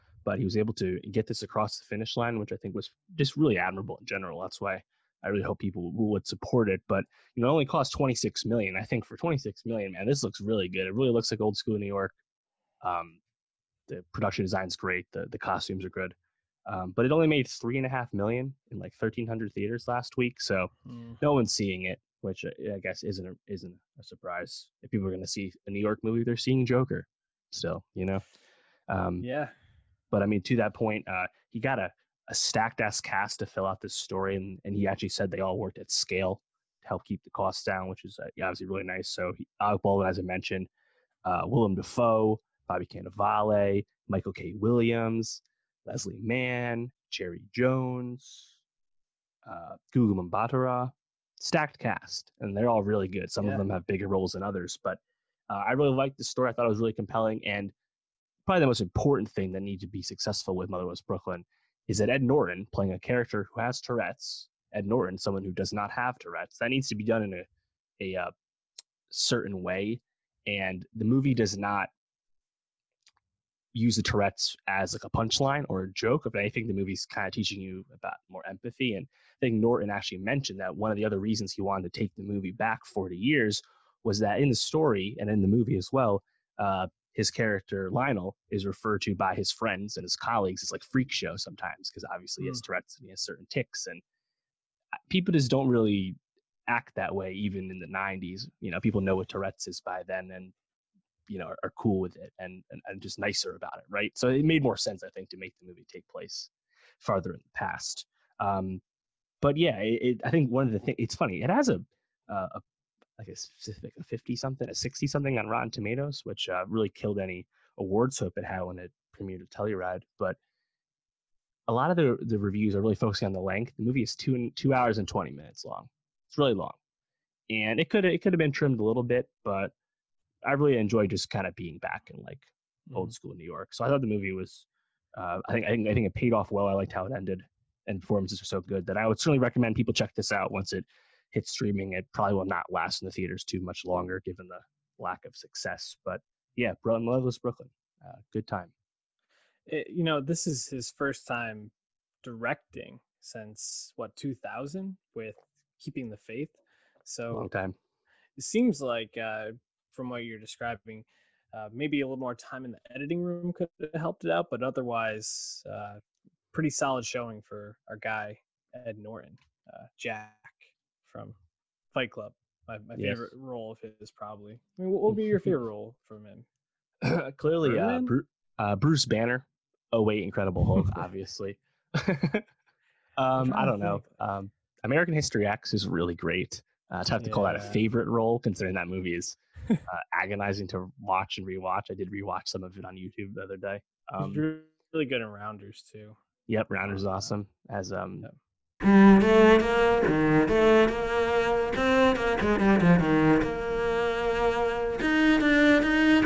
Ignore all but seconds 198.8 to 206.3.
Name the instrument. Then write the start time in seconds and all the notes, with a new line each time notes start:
cello
198.83 G3
199.21 A3
199.60 A#3
200.07 D#3
200.48 A3
200.88 A#3
201.76 C4
202.16 A#3
202.40 G#3
202.59 G3
202.81 F3
202.99 D#3
203.42 A#3
205.01 D#4
205.40 D4
205.82 D#4